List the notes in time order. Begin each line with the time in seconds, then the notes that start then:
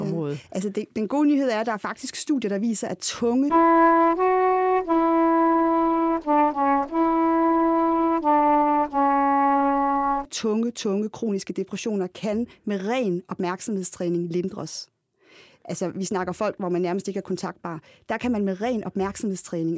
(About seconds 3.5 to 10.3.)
3.50 E4
4.15 F#4
4.84 E4
6.24 D4
6.52 C#4
6.89 E4
8.20 D4
8.88 C#4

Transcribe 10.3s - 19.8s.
tunge, tunge kroniske depressioner kan med ren opmærksomhedstræning lindres. Altså, vi snakker folk, hvor man nærmest ikke er kontaktbar. Der kan man med ren opmærksomhedstræning...